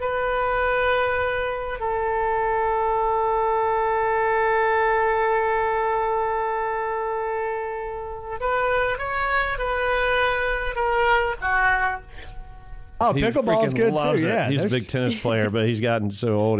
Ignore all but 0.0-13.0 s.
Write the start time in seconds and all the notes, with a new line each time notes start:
0.00 B4
1.79 A4
8.40 B4
8.98 C#5
9.58 B4
10.75 A#4
11.41 F#4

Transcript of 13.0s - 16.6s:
Oh, He pickleball's freaking good, too. loves it. Yeah, he's a big tennis player, but he's gotten so old.